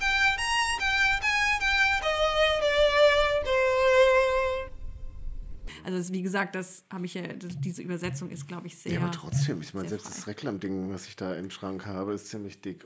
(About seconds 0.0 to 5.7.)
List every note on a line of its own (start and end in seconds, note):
0.00 0.37 G5
0.37 0.78 A#5
0.79 1.20 G5
1.22 1.60 G#5
1.60 2.01 G5
2.02 2.61 D#5
2.61 3.42 D5
3.45 4.67 C5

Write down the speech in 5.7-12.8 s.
Also das, wie gesagt, das habe ich ja, das, diese Übersetzung ist, glaube ich, sehr. Ja, aber trotzdem, ich meine, selbst das frei. Reklam-Ding, was ich da im Schrank habe, ist ziemlich dick.